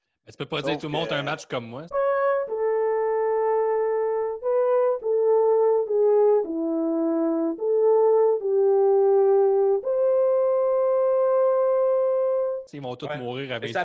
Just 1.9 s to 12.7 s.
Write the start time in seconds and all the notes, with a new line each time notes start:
1.91 C#5
2.48 A4
4.42 B4
5.02 A4
5.86 G#4
6.44 E4
7.58 A4
8.40 G4
9.83 C5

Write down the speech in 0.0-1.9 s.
Mais Tu peux pas Sauf dire tout le monde a un match comme moi.